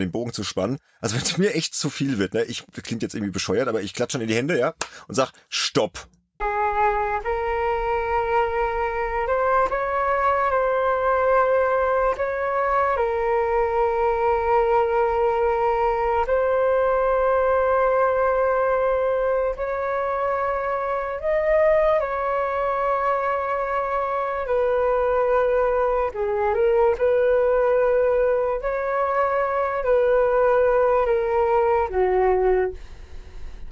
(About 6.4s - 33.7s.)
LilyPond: \new Staff \with { instrumentName = "flute" } { \time 4/4 \tempo 4 = 73 gis'4 ais'2~ ais'8 c''8 | cis''4 c''2 cis''4 | ais'1 | c''1 |
cis''2 dis''4 cis''4~ | cis''2 b'2 | gis'8 ais'8 b'2 cis''4~ | cis''8 b'4. ais'4 fis'4 | }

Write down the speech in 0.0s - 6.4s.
den Bogen zu spannen. Also wenn es mir echt zu viel wird, ne, ich klingt jetzt irgendwie bescheuert, aber ich klatsche in die Hände, ja, und sag, stopp.